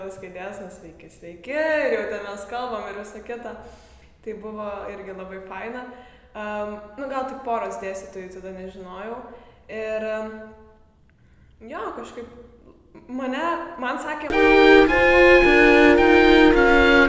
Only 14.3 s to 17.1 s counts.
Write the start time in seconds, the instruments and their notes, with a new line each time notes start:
14.30 cello D#4, viola G4, horn A#4, oboe G5
14.86 cello F4, viola F4, horn C5, oboe G#5
15.43 cello D4, horn A#4
15.97 cello D#4, oboe G5
16.54 cello C#4, oboe F5